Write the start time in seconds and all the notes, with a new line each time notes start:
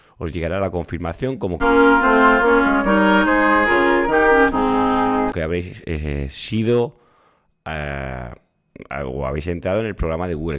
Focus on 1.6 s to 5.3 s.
1.60 A#3 C#4 F4 A#4
1.99 A3 C4 C5
2.41 A#3 C#4 C#5
2.65 G#3
2.84 G3 D#4 A#4
3.25 G#3 G#4 C5
3.65 C#3 F4 A#4
4.07 D#3 D#4 G4
4.30 C#4
4.50 G#2 C4 D#4 G#4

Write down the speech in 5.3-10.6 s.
que habréis eh, sido eh, o habéis entrado en el programa de Google